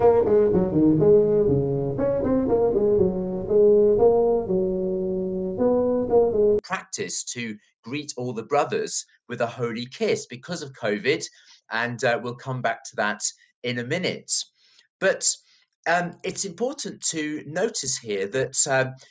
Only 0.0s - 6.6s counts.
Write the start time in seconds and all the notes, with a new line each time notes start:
0.00 A#3
0.25 G#3
0.53 F#3
0.72 D#3
0.99 G#3
1.47 C#3
1.97 C#4
2.23 C4
2.48 A#3
2.74 G#3
2.97 F#3
3.48 G#3
3.98 A#3
4.47 F#3
5.58 B3
6.09 A#3
6.32 G#3